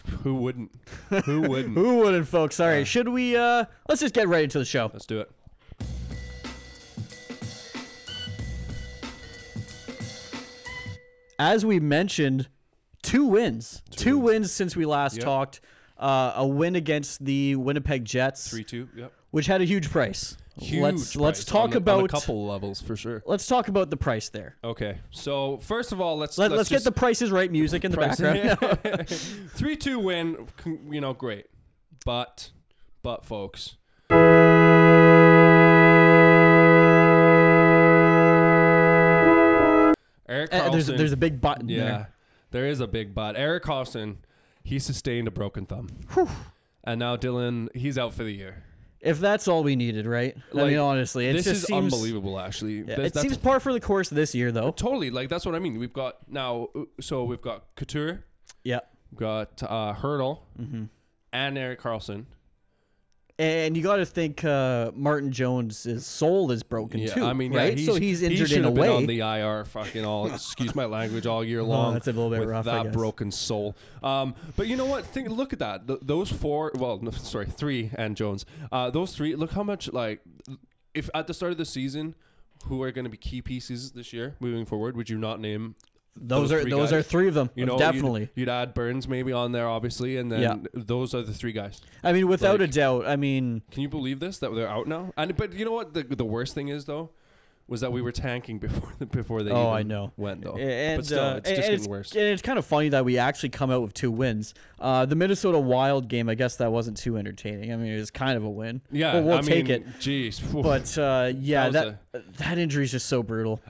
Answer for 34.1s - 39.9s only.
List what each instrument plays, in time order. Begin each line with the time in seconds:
34.10 tuba E3, trombone G#4, horn B4, trumpet E5
39.22 tuba E4
39.59 tuba D#4